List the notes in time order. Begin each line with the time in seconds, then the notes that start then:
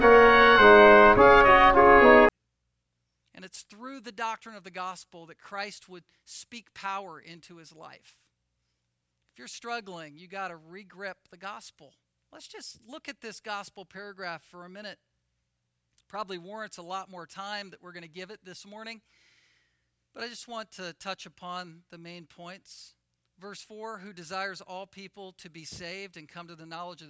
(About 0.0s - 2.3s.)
0.00 A#3 A#4 C#5 F#5
0.57 G#3 D#4 C5
1.16 C#4 G#4 C#5 F5
1.43 F#4 D#5
1.74 F4 G#4 C#5
2.01 B3 D#4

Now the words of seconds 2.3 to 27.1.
And it's through the doctrine of the gospel that Christ would speak power into his life. If you're struggling, you got to regrip the gospel. Let's just look at this gospel paragraph for a minute. Probably warrants a lot more time that we're going to give it this morning. But I just want to touch upon the main points. Verse 4 Who desires all people to be saved and come to the knowledge of